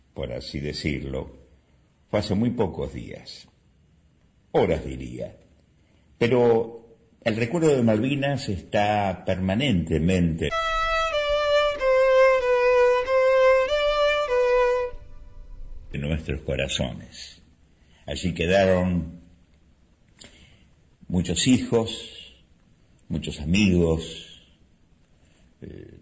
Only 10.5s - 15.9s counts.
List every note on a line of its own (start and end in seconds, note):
10.50 11.12 E5
11.12 11.75 D5
11.79 12.40 C5
12.40 13.03 B4
13.05 13.68 C5
13.68 14.28 D5
14.28 14.91 B4